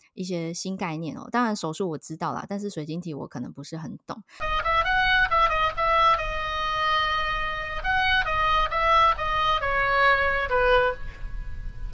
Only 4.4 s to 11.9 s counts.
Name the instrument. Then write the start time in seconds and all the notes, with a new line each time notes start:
oboe
4.40 D#5
4.64 E5
4.84 F#5
5.30 E5
5.49 D#5
5.76 E5
6.17 D#5
7.83 F#5
8.25 D#5
8.70 E5
9.17 D#5
9.60 C#5
10.49 B4